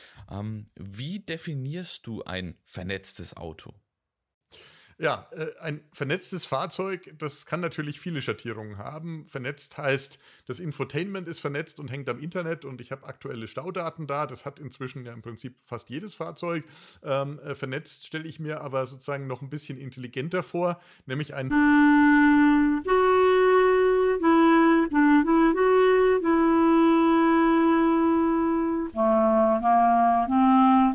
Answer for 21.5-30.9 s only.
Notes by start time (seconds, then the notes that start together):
21.50 D4
22.85 F#4
24.19 E4
24.90 D4
25.23 E4
25.53 F#4
26.20 E4
28.93 A3
29.60 A#3
30.26 C4